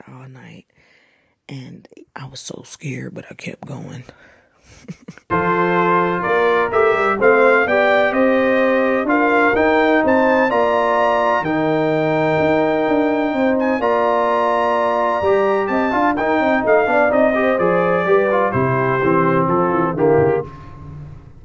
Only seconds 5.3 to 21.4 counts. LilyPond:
<<
  \new Staff \with { instrumentName = "trumpet" } { \time 4/4 \tempo 4 = 127 c''2 d''4 e''4 | f''4 g''4 dis''2 | f''4 g''4 a''4 ais''4~ | ais''4 g''2.~ |
g''4. gis''8 ais''2~ | ais''2 a''4 g''4 | f''4 dis''4 d''2 | c''2 a'4 g'4 | }
  \new Staff \with { instrumentName = "horn" } { \time 4/4 a'2 ais'2 | c''4 d''4 c''2 | ais'2 c''4 d''4~ | d''4 ais'2.~ |
ais'4 c''4 d''2~ | d''2 dis''8 f''8 ais'8 dis''8~ | dis''8 d''4 c''4. b'4 | g'2 f'4 e'4 | }
  \new Staff \with { instrumentName = "trombone" } { \time 4/4 f'2. g'4 | c'4 g'2. | f'4 dis'2 f'4~ | f'4 dis'2.~ |
dis'2 f'2~ | f'4 g'4. f'8 dis'4~ | dis'8 d'8 dis'8 g'8 gis'4 g'8 f'8 | e'4 c'2 ais4 | }
  \new Staff \with { instrumentName = "tuba" } { \time 4/4 f2 ais4 a8 g8 | a4 b4 c'2 | d'4 dis'4 c'4 ais4~ | ais4 dis2 dis'4 |
d'4 c'4 ais2~ | ais4 g4 c'8 d'8 dis'8 c'8 | a8 b8 c'4 f4 g4 | c4 e4 f8 e8 d8 cis8 | }
>>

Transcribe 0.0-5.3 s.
all night and I was so scared, but I kept going.